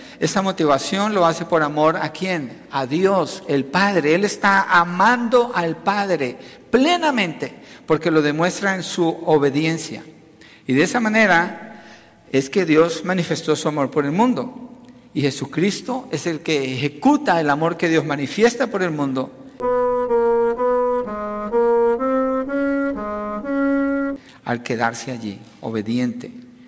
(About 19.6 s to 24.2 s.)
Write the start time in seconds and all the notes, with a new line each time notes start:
19.60 B3
20.08 A#3
20.55 B3
21.05 G#3
21.50 A#3
21.97 C4
22.46 C#4
22.95 G#3
23.41 C#4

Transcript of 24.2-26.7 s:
al quedarse allí, obediente,